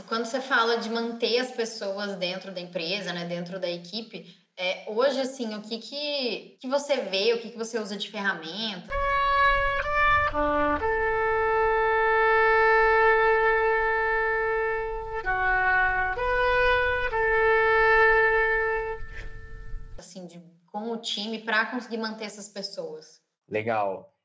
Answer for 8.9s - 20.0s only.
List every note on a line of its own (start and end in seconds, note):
8.90 9.83 C#5
9.83 10.30 D5
10.32 10.79 D4
10.80 15.24 A4
15.24 16.16 F#4
16.16 17.10 B4
17.11 18.99 A4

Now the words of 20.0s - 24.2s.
assim, de, com o time para conseguir manter essas pessoas? Legal.